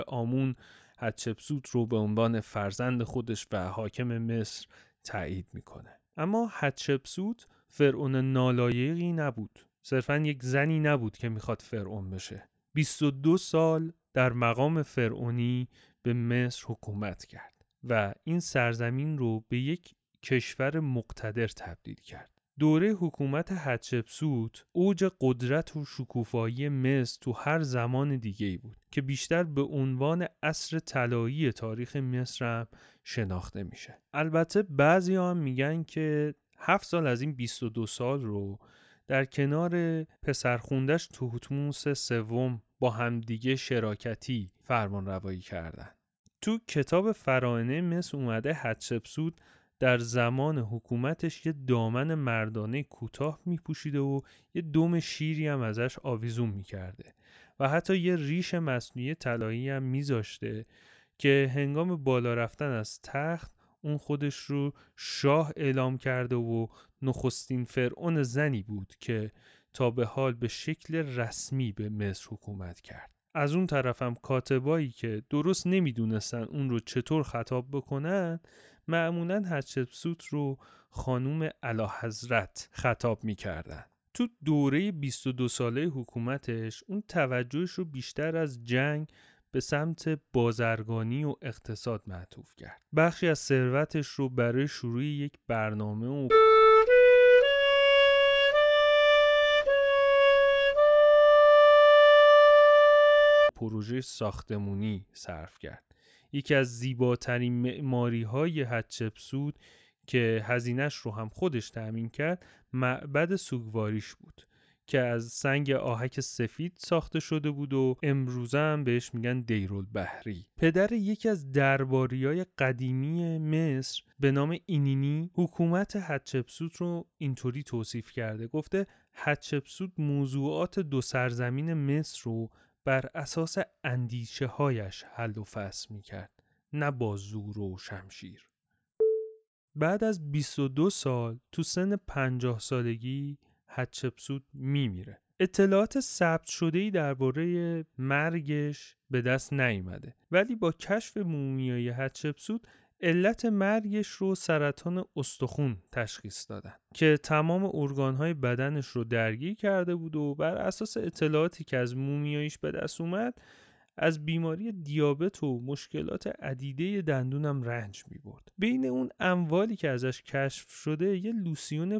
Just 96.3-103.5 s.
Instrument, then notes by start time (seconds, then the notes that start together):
clarinet
96.30 A4
96.87 B4
97.42 C#5
98.52 D5
99.66 C#5
100.74 D5